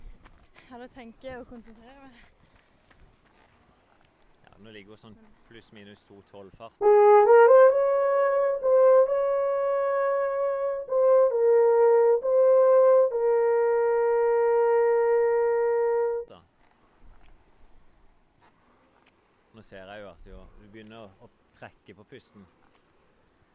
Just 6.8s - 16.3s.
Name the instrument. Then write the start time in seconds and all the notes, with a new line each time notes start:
horn
6.81 G#4
7.26 A#4
7.47 C5
7.69 C#5
8.62 C5
9.06 C#5
10.88 C5
11.31 A#4
12.22 C5
13.11 A#4